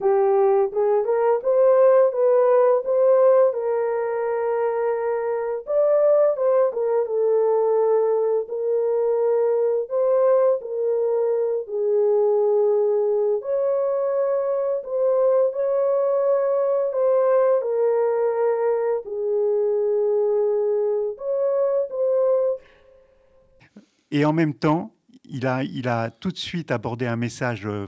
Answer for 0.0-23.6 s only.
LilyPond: \new Staff \with { instrumentName = "horn" } { \time 4/4 \tempo 4 = 85 g'4 gis'8 ais'8 c''4 b'4 | c''4 ais'2. | d''4 c''8 ais'8 a'2 | ais'2 c''4 ais'4~ |
ais'8 gis'2~ gis'8 cis''4~ | cis''4 c''4 cis''2 | c''4 ais'2 gis'4~ | gis'2 cis''4 c''4 | }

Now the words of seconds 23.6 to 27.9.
et en même temps, il a, il a tout de suite abordé un message euh,